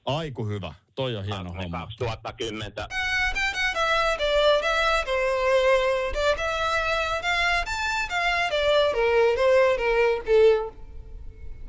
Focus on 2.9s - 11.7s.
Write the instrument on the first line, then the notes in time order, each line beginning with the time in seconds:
violin
2.90 F#5
3.35 G5
3.53 F#5
3.74 E5
4.19 D5
4.61 E5
5.05 C5
6.14 D5
6.37 E5
7.22 F5
7.65 A5
8.09 F5
8.50 D5
8.93 A#4
9.36 C5
9.77 A#4
10.26 A4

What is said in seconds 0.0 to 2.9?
Aiku hyvä. Toi on hieno homma. 2010